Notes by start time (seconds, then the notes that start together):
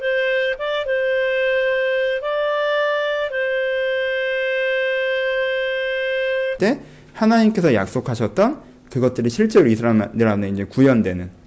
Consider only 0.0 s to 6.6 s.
0.00 C5
0.58 D5
0.86 C5
2.21 D5
3.30 C5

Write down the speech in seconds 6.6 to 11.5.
때 하나님께서 약속하셨던 그것들이 실제로 이스라엘 안에 이제 구현되는